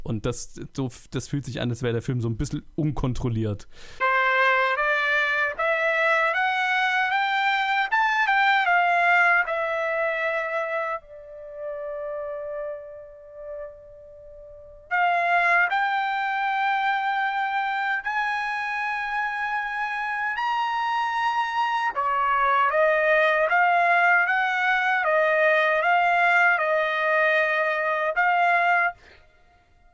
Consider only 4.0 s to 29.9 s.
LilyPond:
\new Staff \with { instrumentName = "trumpet" } { \time 4/4 \tempo 4 = 77 c''4 d''4 e''4 fis''4 | g''4 a''8 g''8 f''4 e''4~ | e''4 d''2.~ | d''2 f''4 g''4~ |
g''2 gis''2~ | gis''4 ais''2 cis''4 | dis''4 f''4 fis''4 dis''4 | f''4 dis''2 f''4 | }